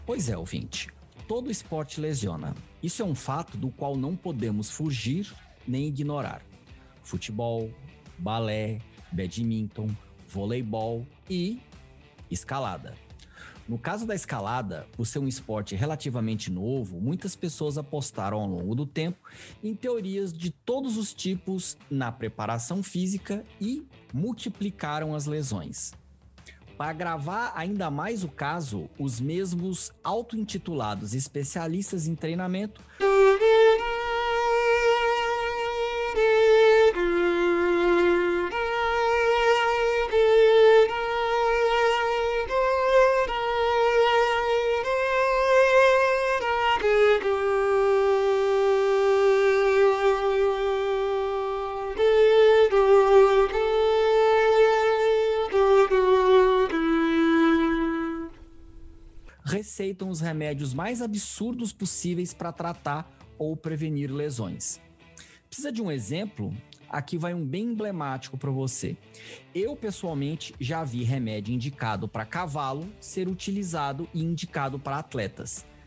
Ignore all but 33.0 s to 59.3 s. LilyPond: \new Staff \with { instrumentName = "violin" } { \time 4/4 \tempo 4 = 76 g'8 a'8 ais'2. | a'4 f'2 ais'4~ | ais'4 a'4 ais'2 | c''4 ais'2 c''4~ |
c''4 ais'8 gis'8 g'2~ | g'1 | a'4 g'4 a'2~ | a'8 g'8 fis'4 e'2 | }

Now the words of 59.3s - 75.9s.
receitam os remédios mais absurdos possíveis para tratar ou prevenir lesões. Precisa de um exemplo? Aqui vai um bem emblemático para você. Eu, pessoalmente, já vi remédio indicado para cavalo ser utilizado e indicado para atletas.